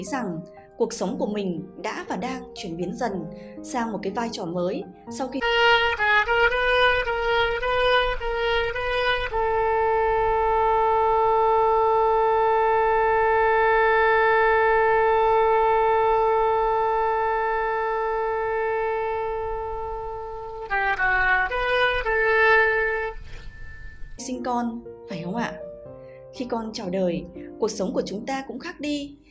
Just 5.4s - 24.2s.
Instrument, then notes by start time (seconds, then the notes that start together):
oboe
5.41 A#4
5.98 G#4
6.26 A#4
6.50 B4
7.05 A#4
7.61 B4
8.20 A#4
8.74 B4
9.31 A4
20.69 G4
20.97 F#4
21.50 B4
22.04 A4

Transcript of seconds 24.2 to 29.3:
sinh con phải không ạ? Khi con chào đời cuộc sống của chúng ta cũng khác đi